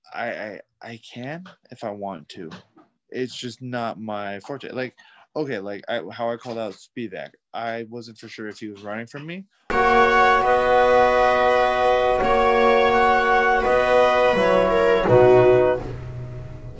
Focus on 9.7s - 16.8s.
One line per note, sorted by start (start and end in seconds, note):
9.70 10.41 A#3
9.70 14.35 F#4
9.70 10.42 C#5
9.70 10.42 F#5
10.41 12.19 B3
10.41 12.21 B4
10.41 12.20 D#5
12.20 13.64 A#3
12.20 12.91 C#5
12.20 13.61 C#5
12.92 13.64 F#5
13.61 14.33 B3
13.61 14.68 B4
13.61 14.35 D#5
14.33 15.05 F#3
14.33 15.07 E4
14.33 15.07 C#5
14.69 15.05 A#4
15.07 15.79 B2
15.07 15.78 D#4
15.07 15.78 F#4
15.07 15.79 B4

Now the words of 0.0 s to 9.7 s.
I I I can if I want to. It's just not my forte. Like okay, like I, how I called out Spivac. I wasn't for sure if he was running from me